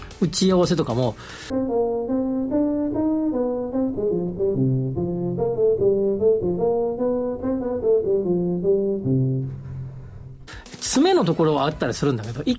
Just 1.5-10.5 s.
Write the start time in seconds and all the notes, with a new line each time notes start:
1.50 C4
1.68 A#3
2.08 C4
2.50 D4
2.94 D#4
3.32 B3
3.72 C4
3.96 G#3
4.10 F3
4.38 G3
4.54 C3
4.96 F3
5.38 A#3
5.56 A3
5.79 G3
6.19 A3
6.41 F3
6.57 A#3
6.98 B3
7.41 C4
7.60 B3
7.82 A3
8.04 G3
8.24 F3
8.62 G3
9.04 C3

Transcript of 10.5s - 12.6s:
詰めのところはあったりするんだけど、